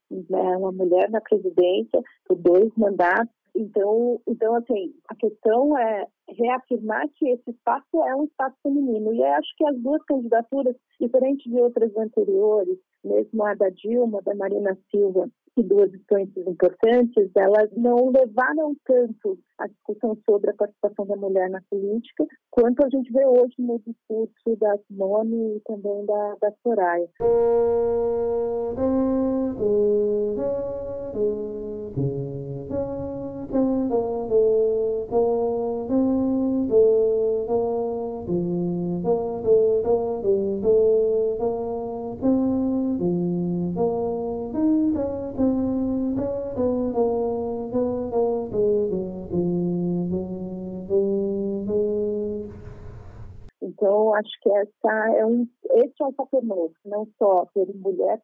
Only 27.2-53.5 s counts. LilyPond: \new Staff \with { instrumentName = "tuba" } { \time 4/4 \tempo 4 = 76 ais2 c'4 gis4 | cis'4 gis4 cis4 cis'4 | c'8 ais8 a4 ais4 c'4 | a4 ais4 f4 ais8 a8 |
ais8 g8 a4 ais4 c'4 | f4 ais4 dis'8 cis'8 c'4 | cis'8 b8 ais4 b8 ais8 gis8 fis8 | f4 fis4 g4 gis4 | }